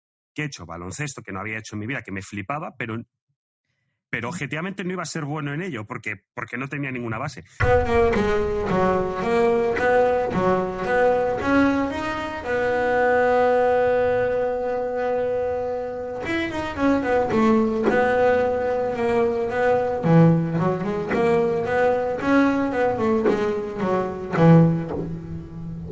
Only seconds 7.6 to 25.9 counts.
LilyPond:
\new Staff \with { instrumentName = "double bass" } { \time 4/4 \tempo 4 = 111 b8 ais8 gis4 fis4 ais4 | b4 fis4 b4 cis'4 | dis'4 b2.~ | b1 |
e'8 dis'8 cis'8 b8 a4 b4~ | b4 ais4 b4 e4 | fis8 gis8 ais4 b4 cis'4 | b8 a8 gis4 fis4 e4 | }